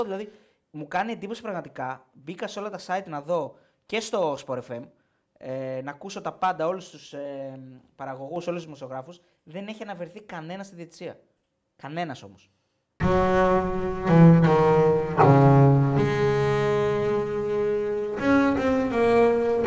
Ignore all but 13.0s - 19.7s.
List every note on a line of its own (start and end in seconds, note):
13.00 14.08 F#3
14.08 14.45 E3
14.45 15.19 D#3
15.23 15.96 C#3
15.96 18.19 G#3
18.19 18.56 C#4
18.57 18.91 C4
18.91 19.65 A#3